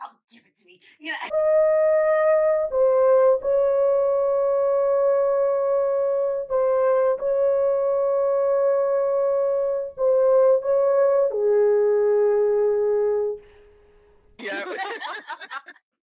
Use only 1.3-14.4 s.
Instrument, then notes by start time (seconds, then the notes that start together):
horn
1.30 D#5
2.70 C5
3.41 C#5
6.49 C5
7.18 C#5
9.97 C5
10.62 C#5
11.31 G#4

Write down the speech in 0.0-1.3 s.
I'll give it to me. You know.